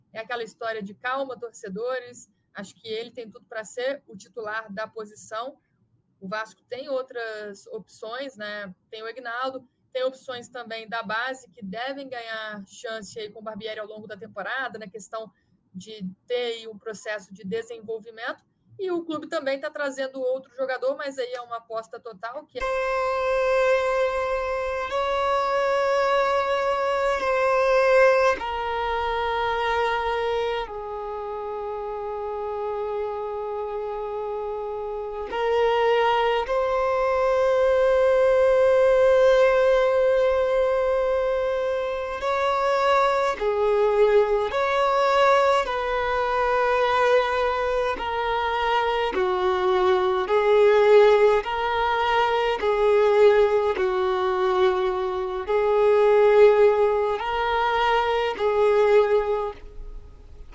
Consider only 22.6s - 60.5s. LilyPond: \new Staff \with { instrumentName = "violin" } { \time 4/4 \tempo 4 = 52 c''2 cis''2 | c''4 ais'2 gis'4~ | gis'2. ais'4 | c''1~ |
c''4 cis''4 gis'4 cis''4 | b'2 ais'4 fis'4 | gis'4 ais'4 gis'4 fis'4~ | fis'8 gis'4. ais'4 gis'4 | }